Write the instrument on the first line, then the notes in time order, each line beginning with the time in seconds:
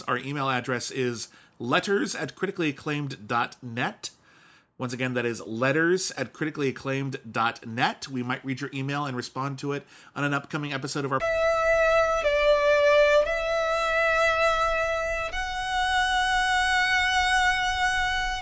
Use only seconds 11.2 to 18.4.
violin
11.20 E5
12.23 D5
13.25 E5
15.31 F#5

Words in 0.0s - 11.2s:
Our email address is letters at criticallyacclaimed.net. Once again, that is letters at criticallyacclaimed.net. We might read your email and respond to it on an upcoming episode of our